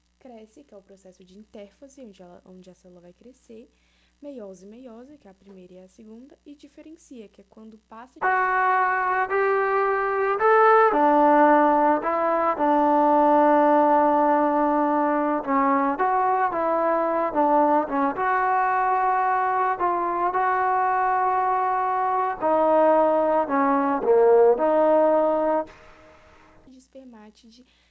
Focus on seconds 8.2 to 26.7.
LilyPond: \new Staff \with { instrumentName = "trombone" } { \time 4/4 \tempo 4 = 110 fis'2 g'2 | a'4 d'2 e'4 | d'1~ | d'4~ d'16 cis'4 fis'4 e'8.~ |
e'8. d'4 cis'8 fis'4.~ fis'16~ | fis'4~ fis'16 f'4 fis'4.~ fis'16~ | fis'2 dis'2 | cis'4 ais4 dis'2 | }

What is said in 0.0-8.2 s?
cresce, que é o processo de intérfase, onde, ela, onde a célula vai crescer, meiose, meiose, que é a primeira e a segunda, e diferencia, que é quando passa